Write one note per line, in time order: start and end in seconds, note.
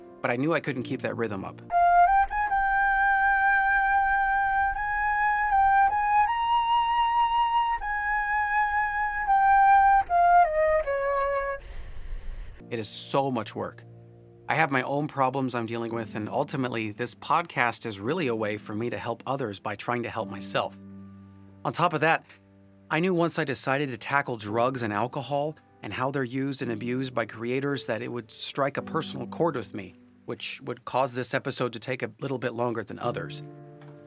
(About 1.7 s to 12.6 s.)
1.70 2.06 F5
2.06 2.25 G5
2.29 2.49 G#5
2.49 4.74 G5
4.74 5.50 G#5
5.50 5.88 G5
5.89 6.26 G#5
6.26 7.78 A#5
7.80 9.26 G#5
9.26 10.02 G5
10.08 10.44 F5
10.44 10.82 D#5
10.84 11.60 C#5